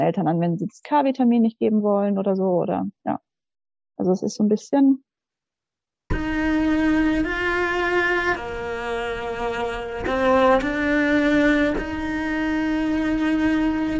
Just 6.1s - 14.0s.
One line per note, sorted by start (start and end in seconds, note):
6.12 7.24 D#4
7.24 8.35 F4
8.35 10.05 A#3
10.06 10.61 C4
10.61 11.74 D4
11.78 14.00 D#4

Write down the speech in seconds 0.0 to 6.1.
Eltern an, wenn sie das K-Vitamin nicht geben wollen oder so, oder ja. Also es ist so ein bisschen,